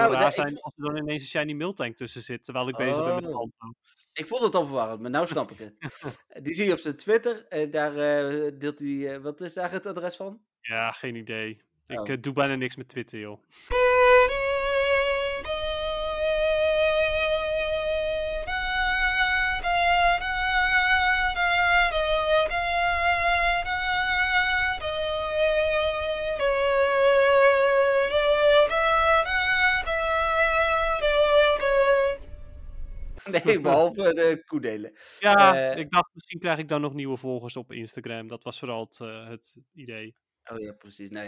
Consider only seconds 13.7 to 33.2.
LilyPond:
\new Staff \with { instrumentName = "violin" } { \time 4/4 \tempo 4 = 104 b'4 cis''2 dis''4~ | dis''1~ | dis''16 fis''2 f''4 fis''8.~ | fis''4~ fis''16 f''4 dis''4 f''8.~ |
f''4~ f''16 fis''2 dis''8.~ | dis''2 cis''2~ | cis''4 d''4 e''4 fis''4 | e''2 d''4 cis''4 | }